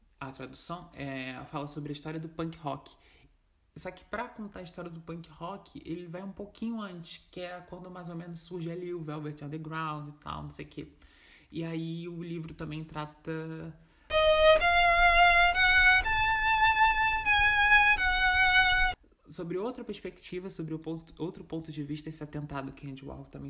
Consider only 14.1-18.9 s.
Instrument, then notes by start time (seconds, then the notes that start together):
violin
14.10 D#5
14.60 F5
15.54 F#5
16.04 A5
17.25 G#5
17.97 F#5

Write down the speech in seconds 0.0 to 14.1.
A tradução é, fala sobre a história do punk rock. Só que para contar a história do punk rock, ele vai um pouquinho antes, que é quando mais ou menos surge ali o Velvet Underground e tal, não sei o quê. E aí o livro também trata